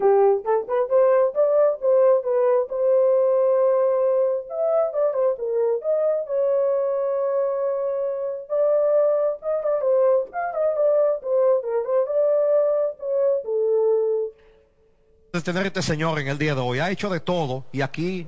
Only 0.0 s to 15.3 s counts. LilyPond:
\new Staff \with { instrumentName = "horn" } { \time 4/4 \tempo 4 = 134 g'4 a'8 b'8 c''4 d''4 | c''4 b'4 c''2~ | c''2 e''4 d''8 c''8 | ais'4 dis''4 cis''2~ |
cis''2. d''4~ | d''4 dis''8 d''8 c''4 f''8 dis''8 | d''4 c''4 ais'8 c''8 d''4~ | d''4 cis''4 a'2 | }